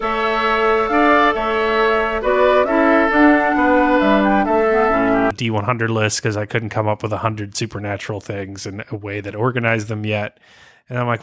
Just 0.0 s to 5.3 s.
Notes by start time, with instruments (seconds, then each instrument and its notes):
0.00 bassoon A3, clarinet A4, oboe C#5, flute E5
0.87 bassoon D4, oboe D5, flute F5
1.33 bassoon A3, oboe C#5, flute E5
2.21 bassoon B3, clarinet F#4, oboe B4, flute D5
2.64 bassoon C#4, clarinet E4, oboe A4, flute E5
3.08 clarinet D4, bassoon D4, flute F#5
3.55 bassoon B3, oboe B4
3.99 bassoon G3, flute E5
4.24 flute G5
4.44 bassoon A3, oboe A4, flute E5
4.70 clarinet B3
4.89 bassoon A2, clarinet C#4
5.13 oboe G4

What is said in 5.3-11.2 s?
D100 list because I couldn't come up with 100 supernatural things in a way that organized them yet. And I'm like,